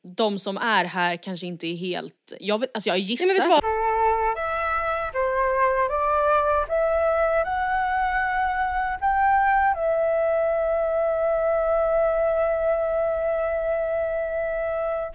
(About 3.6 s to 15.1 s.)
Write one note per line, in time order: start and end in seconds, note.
3.62 4.35 A4
4.35 5.12 E5
5.13 5.88 C5
5.88 6.65 D5
6.68 7.44 E5
7.44 8.97 F#5
9.01 9.74 G5
9.74 15.12 E5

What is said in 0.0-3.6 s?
de som är här kanske inte är helt, jag, vet, alltså jag gissar vad?